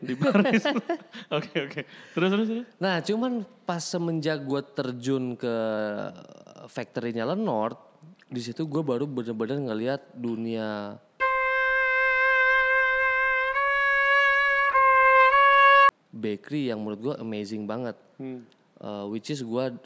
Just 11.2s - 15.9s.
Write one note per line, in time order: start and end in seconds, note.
11.20 13.53 C5
13.53 14.71 C#5
14.73 15.31 C5
15.31 15.89 C#5